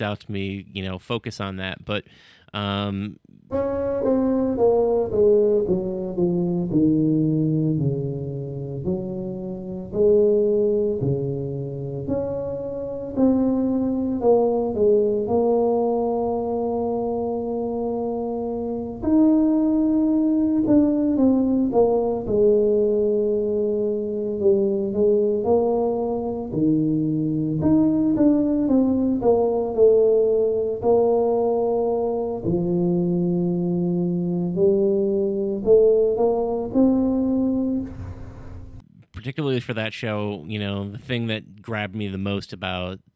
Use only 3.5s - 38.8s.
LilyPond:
\new Staff \with { instrumentName = "tuba" } { \time 4/4 \tempo 4 = 56 cis'8 c'8 ais8 gis8 fis8 f8 dis4 | cis4 fis4 gis4 cis4 | cis'4 c'4 ais8 gis8 ais4~ | ais2~ ais8 dis'4. |
d'8 c'8 ais8 gis2 g8 | gis8 ais4 dis4 dis'8 d'8 c'8 | ais8 a4 ais4. f4~ | f4 g4 a8 ais8 c'4 | }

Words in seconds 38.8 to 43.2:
particularly for that show, you know, the thing that grabbed me the most about